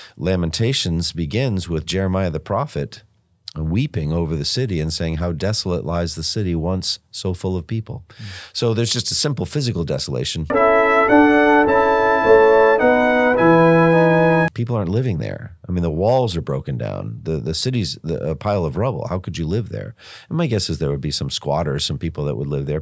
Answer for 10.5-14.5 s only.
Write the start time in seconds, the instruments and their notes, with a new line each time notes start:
10.50 tuba C#4, trombone E4, horn A4, trumpet E5
11.08 trombone D4, tuba D4, trumpet F#5
11.66 tuba C#4, trombone E4, trumpet A5
12.23 tuba A3, horn C#5
12.77 tuba B3, trombone D#4, horn B4, trumpet F#5
13.35 tuba E3, trombone E4, trumpet G#5
13.92 trombone D#4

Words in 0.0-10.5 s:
Lamentations begins with Jeremiah the prophet weeping over the city and saying how desolate lies the city once so full of people. Mm. So there's just a simple physical desolation.